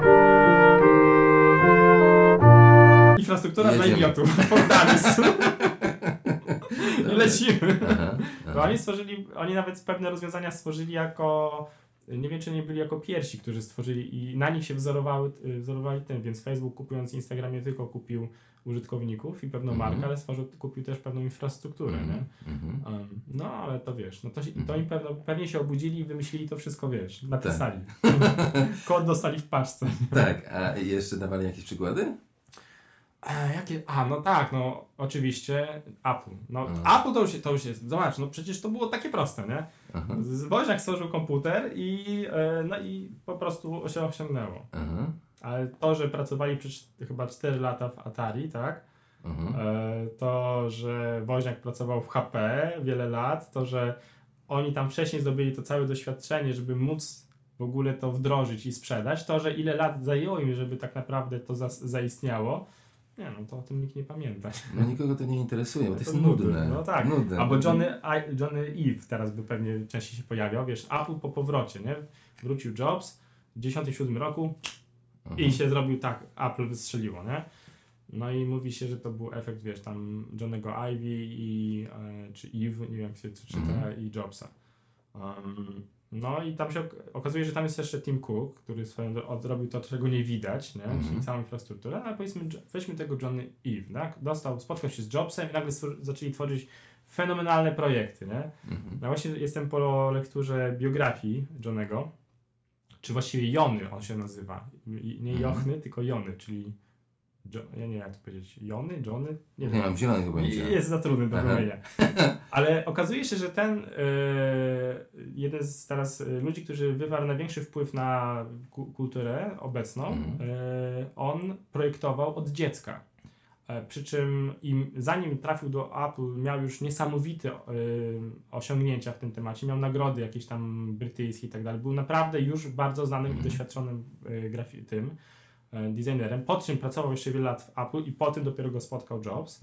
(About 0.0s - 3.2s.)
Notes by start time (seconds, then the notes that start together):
0.00 G3 D4 A#4
0.45 F3
0.80 D#3 G4 C5
1.61 F3 F4 A4
1.99 D#4
2.39 A#2 D4 F4 D5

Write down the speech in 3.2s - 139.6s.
infrastruktura dla idiotów. I lecimy. Aha, Bo aha. oni stworzyli, oni nawet pewne rozwiązania stworzyli jako, nie wiem czy nie byli jako pierwsi, którzy stworzyli i na nich się wzorowały, y, wzorowali tym, więc Facebook kupując Instagram nie tylko kupił użytkowników i pewną Mhm. markę, ale stworzył, kupił też pewną infrastrukturę, nie? Mhm. Mhm. Um, no, ale to wiesz, no to, to Mhm. im pewno, pewnie się obudzili i wymyślili to wszystko, wiesz, napisali. Tak. Kod dostali w paczce. Tak, a jeszcze dawali jakieś przykłady? E, jakie? A, no tak, no oczywiście Apple. No Mhm. Apple to już, to już jest, zobacz, no przecież to było takie proste, nie? Aha. Z- Woźniak stworzył komputer i, e, no i po prostu się osiągnęło. Aha. Ale to, że pracowali przez chyba 4 lata w Atari, tak? Aha. E, to, że Woźniak pracował w HP wiele lat, to, że oni tam wcześniej zdobyli to całe doświadczenie, żeby móc w ogóle to wdrożyć i sprzedać, to, że ile lat zajęło im, żeby tak naprawdę to zas- zaistniało, nie no, to o tym nikt nie pamięta. No nikogo to nie interesuje, bo to To jest nudy, nudne. no tak. Nudne. Albo Johnny, I- Johnny Eve teraz by pewnie częściej się pojawiał, wiesz, Apple po powrocie, nie? Wrócił Jobs w 97 roku Aha. i się zrobił tak, Apple wystrzeliło, nie? No i mówi się, że to był efekt, wiesz, tam Johnego Ivy i, e, czy Eve, nie wiem jak się czyta, Mhm. i Jobsa. Um, no i tam się ok- okazuje, że tam jest jeszcze Tim Cook, który swoją dro- odrobił to, czego nie widać, nie? Mhm. czyli całą infrastrukturę, no ale powiedzmy, weźmy tego Johnny Eve, tak? Dostał, spotkał się z Jobsem i nagle zaczęli tworzyć fenomenalne projekty, nie? Mhm. Ja właśnie jestem po lekturze biografii Johnego, czy właściwie Jony on się nazywa. Nie Mhm. Jochny, tylko Jony, czyli jo, ja nie wiem jak to powiedzieć, Jony, Johnny? Nie Nie wiem. mam zielonego pojęcia. Jest za trudny do Aha. wymienienia. Ale okazuje się, że ten e, jeden z teraz e, ludzi, który wywarł największy wpływ na ku, kulturę obecną, e, on projektował od dziecka. Przy czym im, zanim trafił do Apple, miał już niesamowite osiągnięcia w tym temacie. Miał nagrody jakieś tam brytyjskie i tak dalej. Był naprawdę już bardzo znanym i Mhm. doświadczonym e, grafi- tym designerem. Po czym pracował jeszcze wiele lat w Apple i po tym dopiero go spotkał Jobs.